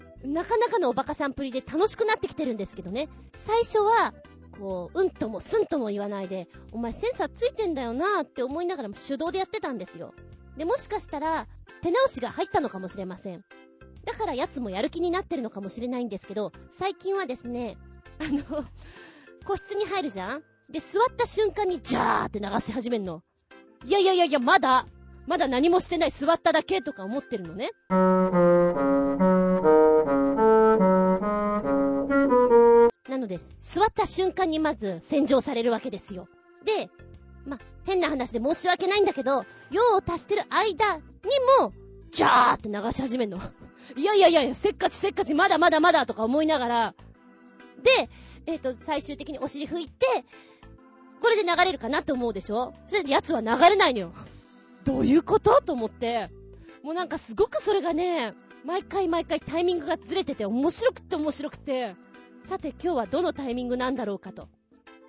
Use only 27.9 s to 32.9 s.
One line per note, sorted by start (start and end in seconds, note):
27.90 28.31 F#3
28.31 28.73 F3
28.73 29.16 C#3
29.18 29.61 F#3
29.62 30.04 D#3
30.04 30.35 C#3
30.35 30.77 A3
30.77 31.19 F#3
31.19 31.62 G#3
31.62 32.04 C#3
32.09 32.27 C#4
32.27 32.48 B3
32.48 32.90 A#3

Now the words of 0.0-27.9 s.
なかなかのおバカさんぷりで楽しくなってきてるんですけどね。最初は、こう、うんともすんとも言わないで、お前センサーついてんだよなーって思いながらも手動でやってたんですよ。で、もしかしたら、手直しが入ったのかもしれません。だから奴もやる気になってるのかもしれないんですけど、最近はですね、あの、個室に入るじゃん？で、座った瞬間にジャーって流し始めんの。いやいやいやいや、まだ、まだ何もしてない座っただけとか思ってるのね。